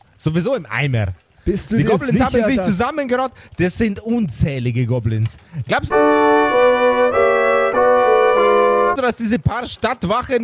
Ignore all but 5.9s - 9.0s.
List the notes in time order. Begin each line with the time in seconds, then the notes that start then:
5.90 D4 F#4 A4 D5
6.50 B3 B4
7.10 A#3 G4 C#5 E5
7.73 B3 F#4 B4 D5
8.04 A3
8.33 G#3 F4